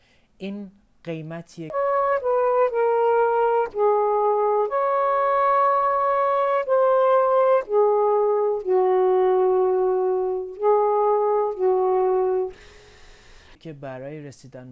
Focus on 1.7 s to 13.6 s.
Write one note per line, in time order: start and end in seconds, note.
1.70 2.19 C#5
2.21 2.69 B4
2.69 3.68 A#4
3.73 4.68 G#4
4.68 6.64 C#5
6.65 7.64 C5
7.66 8.62 G#4
8.62 10.56 F#4
10.56 11.54 G#4
11.54 12.52 F#4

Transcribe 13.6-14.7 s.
که برای رسیدن